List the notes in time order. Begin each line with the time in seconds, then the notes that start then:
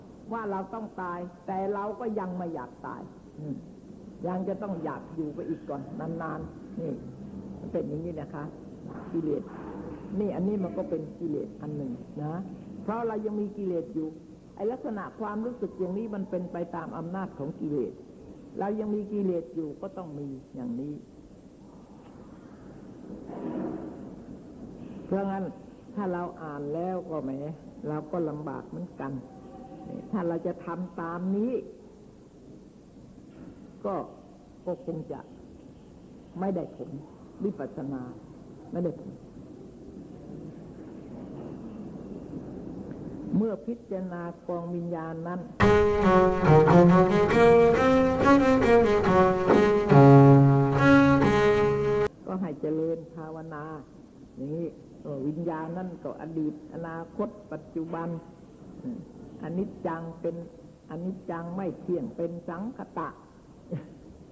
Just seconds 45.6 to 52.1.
45.60 G#3
46.03 F#3
46.46 D#3
46.71 F3
46.89 F#3
47.09 G#3
47.32 A#3
47.77 C4
48.23 C#4
48.40 C4
48.64 A#3
48.84 G#3
49.06 F#3
49.52 G#3
49.90 C#3
50.78 C#4
51.23 G#3